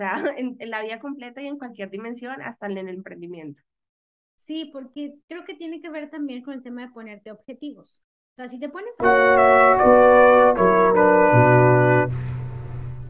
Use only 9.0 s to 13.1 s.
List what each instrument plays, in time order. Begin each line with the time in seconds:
9.00 tuba A#3, trombone F#4, horn C#5, trumpet F#5
9.37 trumpet E5
9.78 tuba B3, horn B4, trumpet D5
10.55 tuba F#3, trombone E4, horn A#4, trumpet C#5
10.94 trombone D4, trumpet B4
11.32 tuba B2, horn F#4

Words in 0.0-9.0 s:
sea, en, en la vida completa y en cualquier dimensión, hasta en el emprendimiento. Sí, porque creo que tiene que ver también con el tema de ponerte objetivos. O sea, si te pones